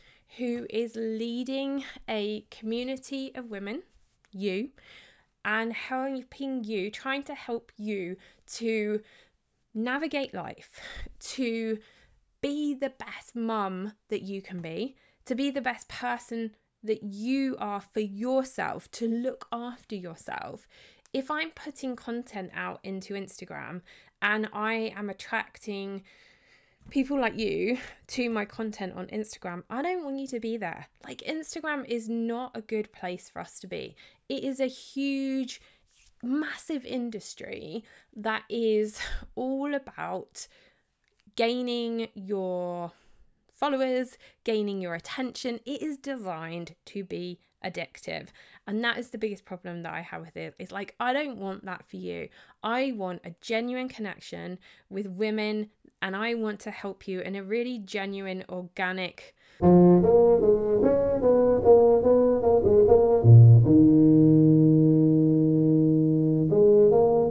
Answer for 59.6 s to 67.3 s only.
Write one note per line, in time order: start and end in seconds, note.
59.62 60.02 F3
60.02 60.41 A#3
60.41 60.81 G#3
60.82 61.21 C#4
61.21 61.62 B3
61.64 62.02 A#3
62.02 62.42 B3
62.42 62.62 A#3
62.64 62.84 G#3
62.87 63.22 A#3
63.22 63.63 A#2
63.65 66.49 D#3
66.50 66.91 G#3
66.91 67.30 A#3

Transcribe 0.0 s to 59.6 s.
who is leading a community of women, you, and helping you, trying to help you to navigate life, to be the best mum that you can be, to be the best person that you are for yourself, to look after yourself. If I'm putting content out into Instagram and I am attracting people like you to my content on Instagram, I don't want you to be there. Like, Instagram is not a good place for us to be. It is a huge, massive industry that is all about gaining your followers, gaining your attention. It is designed to be addictive. And that is the biggest problem that I have with it. It's like, I don't want that for you. I want a genuine connection with women and I want to help you in a really genuine, organic,